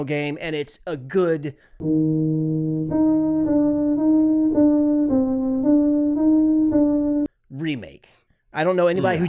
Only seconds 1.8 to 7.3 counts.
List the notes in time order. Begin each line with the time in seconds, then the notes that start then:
1.80 D#3
2.90 D#4
3.45 D4
3.96 D#4
4.54 D4
5.09 C4
5.63 D4
6.15 D#4
6.71 D4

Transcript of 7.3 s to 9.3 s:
remake. I don't know anybody who